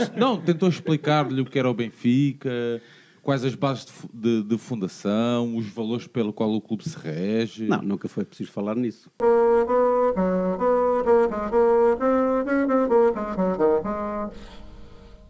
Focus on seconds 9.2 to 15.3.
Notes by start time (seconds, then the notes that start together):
9.20 A#3
9.66 B3
10.15 F#3
10.57 B3
11.05 A#3
11.30 G#3
11.50 A#3
11.99 C4
12.45 C#4
12.67 C4
12.88 A#3
13.15 G#3
13.36 F#3
13.57 D#3
13.83 G#3